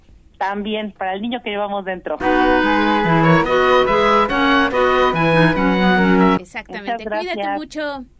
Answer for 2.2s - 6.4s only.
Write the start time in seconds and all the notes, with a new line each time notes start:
2.20 B3 D#4 F#4 B4
2.63 G#3 G#4
3.04 E3 E4
3.22 A#4 C#5
3.41 B3 F#4 B4 D#5
3.86 G#3 G#4 E5
4.28 A#3 C#4 C#5 F#5
4.71 B3 F#4 B4 D#5
5.13 E3 E4 G#5
5.33 D#4
5.54 F#3 C#4 F#5
5.79 B3
5.96 C#4 A#4
6.19 E5